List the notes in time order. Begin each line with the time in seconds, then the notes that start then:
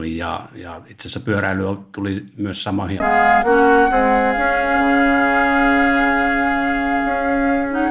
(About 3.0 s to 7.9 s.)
3.00 G#3 B3 G#4 F5
3.42 A#3 C#4 F#4 F#5
3.90 G#3 C4 G#4
4.32 C#4 F5
4.78 C#3
7.05 C#4
7.70 D#4 F#5